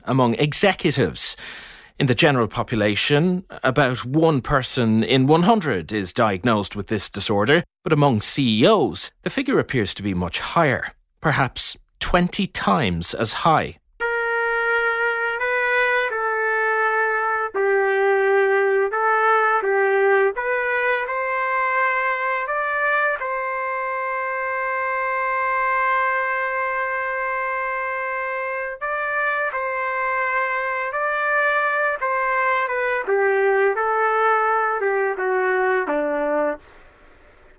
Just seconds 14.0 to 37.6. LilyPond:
\new Staff \with { instrumentName = "trumpet" } { \time 4/4 \tempo 4 = 85 ais'2 b'4 a'4~ | a'4 g'2 a'4 | g'4 b'4 c''2 | d''4 c''2.~ |
c''1~ | c''4 d''4 c''2 | d''4. c''4 b'8 g'4 | a'4. g'8 fis'4 d'4 | }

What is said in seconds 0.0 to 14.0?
among executives. In the general population, about one person in 100 is diagnosed with this disorder, but among CEOs, the figure appears to be much higher, perhaps 20 times as high.